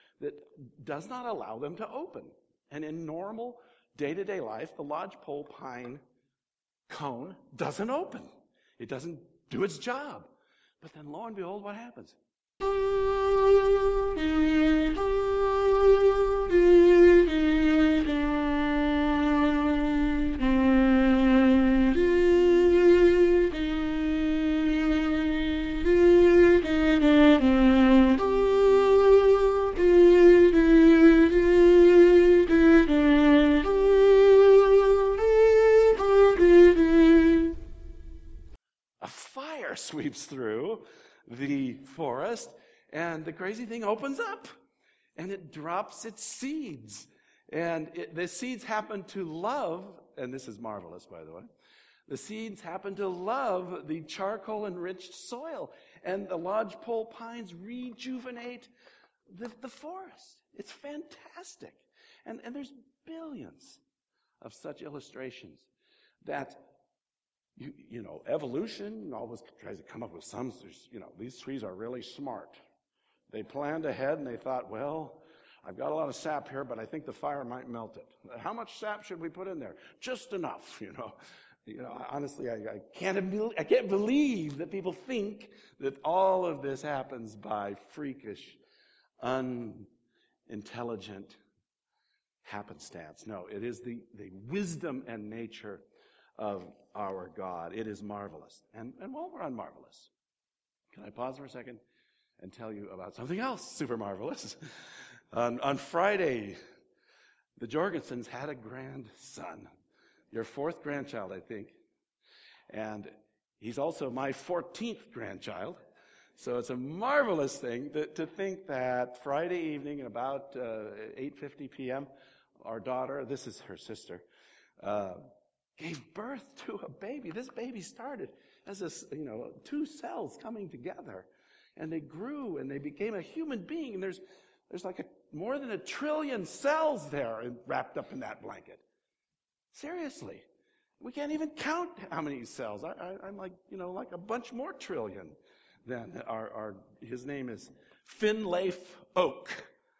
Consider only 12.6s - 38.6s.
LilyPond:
\new Staff \with { instrumentName = "viola" } { \time 4/4 \tempo 4 = 77 g'2 dis'4 g'4~ | g'4 f'4 dis'4 d'4~ | d'2 c'2 | f'2 dis'2~ |
dis'4 f'4 dis'8 d'8 c'4 | g'2 f'4 e'4 | f'4. e'8 d'4 g'4~ | g'4 a'4 g'8 f'8 e'4 | }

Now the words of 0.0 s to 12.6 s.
that does not allow them to open. And in normal day to day life, the lodgepole pine cone doesn't open. It doesn't do its job. But then lo and behold, what happens?